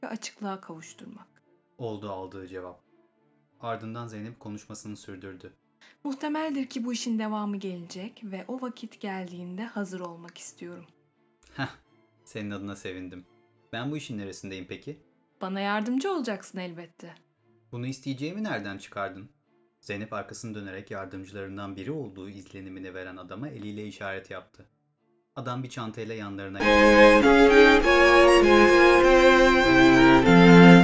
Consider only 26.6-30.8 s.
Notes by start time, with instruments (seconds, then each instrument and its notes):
26.60 cello G#3, viola D#4, violin C5 G#5
27.20 viola C#4, cello C#4, violin G#4 F5
27.49 viola D#4, violin G5
27.80 cello A#3, viola F4, violin C#5 G#5
28.27 violin A#5
28.40 cello G#3, violin C5 G#5
28.69 cello A#3
29.03 cello C4, violin G5
29.63 cello C3, viola E4
29.95 violin A#4
30.22 cello F3, viola C4, violin A4 F5